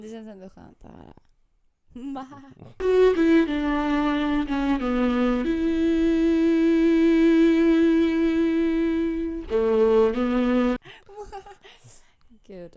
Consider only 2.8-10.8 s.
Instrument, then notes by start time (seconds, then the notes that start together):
viola
2.80 F#4
3.15 E4
3.46 D4
4.47 C#4
4.80 B3
5.44 E4
9.50 A3
10.14 B3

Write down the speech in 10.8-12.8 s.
Gud,